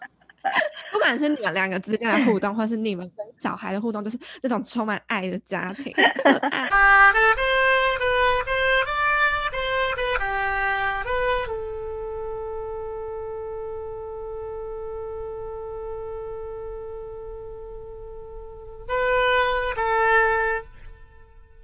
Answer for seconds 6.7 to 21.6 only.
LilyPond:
\new Staff \with { instrumentName = "oboe" } { \time 4/4 \tempo 4 = 138 g'4 a'8 c''4. b'4 | c''4 d''4. c''4 b'8 | g'2 b'4 a'4~ | a'1~ |
a'1~ | a'1~ | a'1 | b'2 a'2 | }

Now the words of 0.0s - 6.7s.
不管是你们两个之间的互动，或是你们跟小孩的互动，就是那种充满爱的家庭。